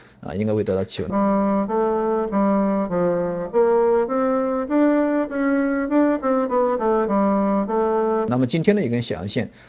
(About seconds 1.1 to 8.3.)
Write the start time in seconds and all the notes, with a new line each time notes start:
1.10 G3
1.67 A3
2.31 G3
2.88 F3
3.52 A#3
4.07 C4
4.68 D4
5.29 C#4
5.89 D4
6.21 C4
6.48 B3
6.78 A3
7.07 G3
7.66 A3